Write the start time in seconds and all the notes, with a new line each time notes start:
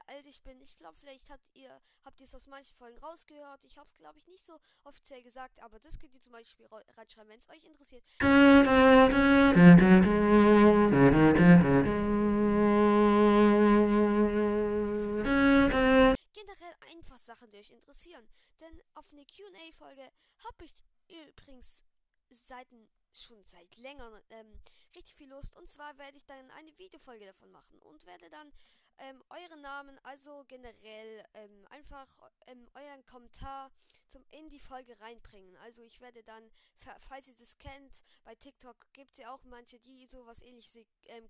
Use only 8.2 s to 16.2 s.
8.21 C#4
8.65 C4
9.11 C#4
9.55 F3
9.80 F#3
10.03 G#3
10.91 C#3
11.12 D#3
11.38 F3
11.61 C#3
11.84 G#3
15.25 C#4
15.71 C4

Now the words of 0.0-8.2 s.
alt ich bin. Ich glaube, vielleicht habt ihr habt ihr es aus manchen Folgen rausgehört. Ich habe es, glaube ich, nicht so offiziell gesagt, aber das könnt ihr zum Beispiel reinschreiben, wenn es euch interessiert.